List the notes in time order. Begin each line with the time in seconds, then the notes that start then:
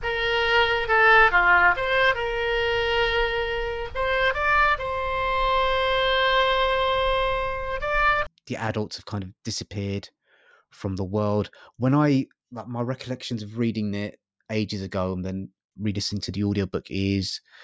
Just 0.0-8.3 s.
0.02 A#4
0.88 A4
1.31 F4
1.76 C5
2.15 A#4
3.94 C5
4.34 D5
4.78 C5
7.80 D5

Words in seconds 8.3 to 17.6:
the adults have kind of disappeared from the world. When I like my recollections of reading it ages ago and then re-listening to the audiobook is